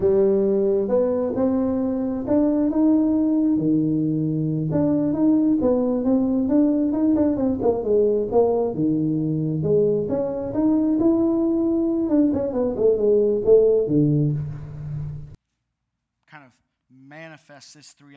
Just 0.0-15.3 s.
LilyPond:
\new Staff \with { instrumentName = "tuba" } { \time 4/4 \tempo 4 = 134 g2 b4 c'4~ | c'4 d'4 dis'2 | dis2~ dis8 d'4 dis'8~ | dis'8 b4 c'4 d'4 dis'8 |
d'8 c'8 ais8 gis4 ais4 dis8~ | dis4. gis4 cis'4 dis'8~ | dis'8 e'2~ e'8 d'8 cis'8 | b8 a8 gis4 a4 d4 | }